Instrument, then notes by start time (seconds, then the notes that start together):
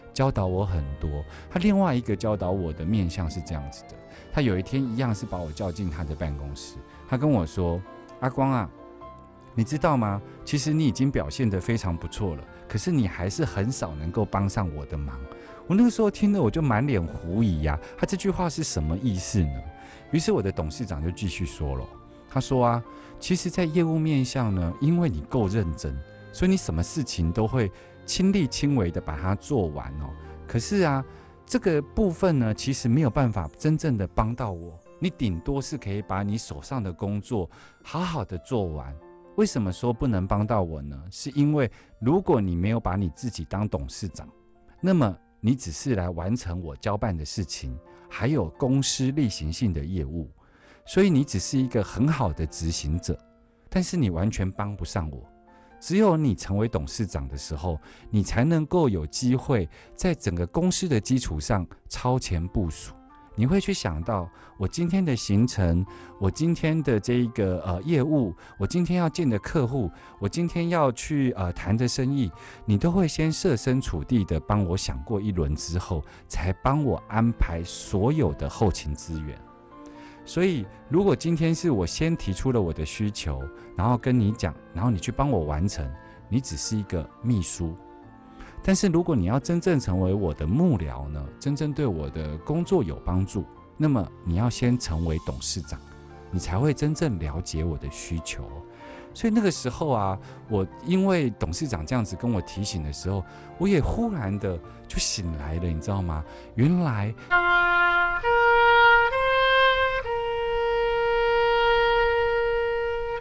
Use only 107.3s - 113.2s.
oboe
107.30 F4
108.23 A#4
109.11 C5
110.04 A#4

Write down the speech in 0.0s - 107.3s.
教导我很多。他另外一个教导我的面向是这样子的：他有一天一样是把我叫进他的办公室，他跟我说：“阿光啊，你知道吗？其实你已经表现得非常不错了，可是你还是很少能够帮上我的忙。”我那个时候听了，我就满脸狐疑呀。他这句话是什么意思呢？于是我的董事长就继续说了，他说啊，其实，在业务面向呢，因为你够认真，所以你什么事情都会亲力亲为的把它做完哦。可是啊，这个部分呢，其实没有办法真正的帮到我。你顶多是可以把你手上的工作好好的做完。为什么说不能帮到我呢？是因为如果你没有把你自己当董事长，那么你只是来完成我交办的事情。还有公司例行性的业务，所以你只是一个很好的执行者，但是你完全帮不上我。只有你成为董事长的时候，你才能够有机会在整个公司的基础上超前部署。你会去想到我今天的行程，我今天的这一个呃业务，我今天要见的客户，我今天要去呃谈的生意，你都会先设身处地的帮我想过一轮之后，才帮我安排所有的后勤资源。所以，如果今天是我先提出了我的需求，然后跟你讲，然后你去帮我完成，你只是一个秘书。但是，如果你要真正成为我的幕僚呢？真正对我的工作有帮助，那么你要先成为董事长，你才会真正了解我的需求。所以那个时候啊，我因为董事长这样子跟我提醒的时候，我也忽然的就醒来了，你知道吗？原来